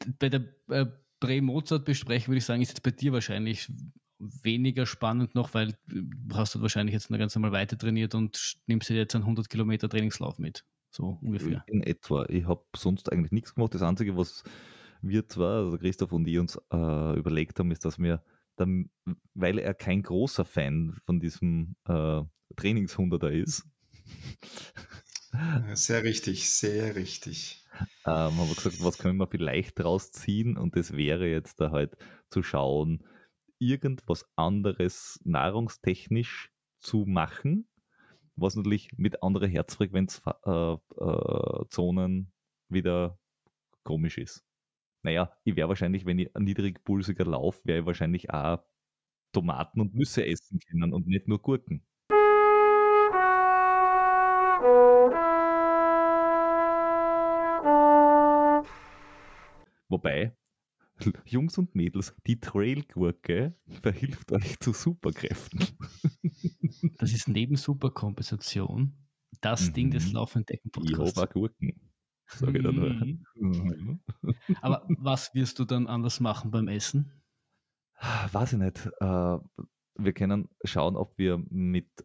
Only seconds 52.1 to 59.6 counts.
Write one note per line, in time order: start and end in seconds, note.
52.10 53.11 G#4
53.12 54.60 F#4
54.60 55.11 B3
55.12 57.63 E4
57.63 58.63 D4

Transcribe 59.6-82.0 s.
Wobei, Jungs und Mädels, die Trailgurke verhilft euch zu Superkräften. Das ist neben Superkompensation das Mhm. Ding des laufenden Decken-Podcasts. auch Gurken. Sage ich dann. Mhm. Mhm. Aber was wirst du dann anders machen beim Essen? Weiß ich nicht. Äh, wir können schauen, ob wir mit